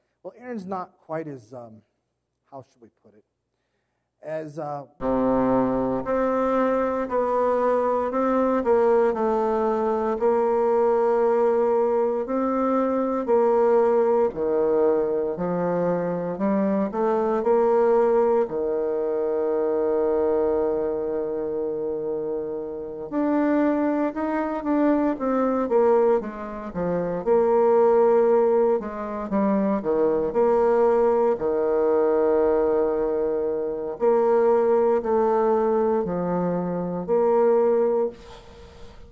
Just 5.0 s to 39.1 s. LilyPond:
\new Staff \with { instrumentName = "bassoon" } { \time 4/4 \tempo 4 = 58 c4 c'4 b4 c'8 ais8 | a4 ais2 c'4 | ais4 dis4 f4 g8 a8 | ais4 dis2.~ |
dis4. d'4 dis'8 d'8 c'8 | ais8 gis8 f8 ais4. gis8 g8 | dis8 ais4 dis2~ dis8 | ais4 a4 f4 ais4 | }